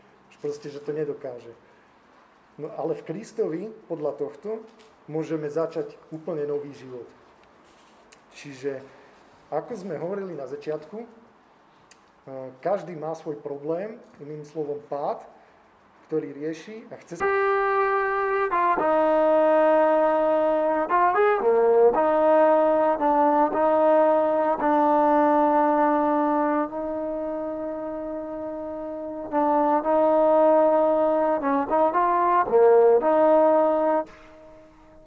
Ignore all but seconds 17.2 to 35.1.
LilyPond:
\new Staff \with { instrumentName = "trombone" } { \time 4/4 \tempo 4 = 114 g'2~ g'8 f'8 dis'4~ | dis'2. f'8 gis'8 | ais4 dis'2 d'4 | dis'2 d'2~ |
d'2 dis'2~ | dis'2. d'4 | dis'2. cis'8 dis'8 | f'4 ais4 dis'2 | }